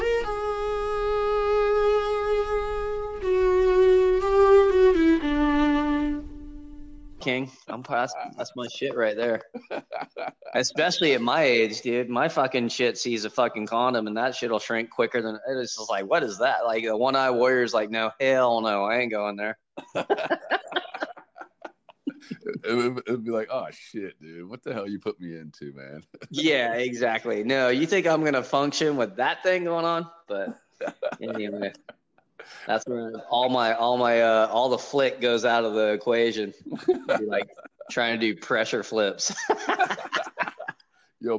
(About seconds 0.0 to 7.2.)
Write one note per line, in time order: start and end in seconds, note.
0.00 0.24 A#4
0.24 3.21 G#4
3.22 4.21 F#4
4.21 4.70 G4
4.70 4.94 F#4
4.94 5.19 E4
5.21 6.20 D4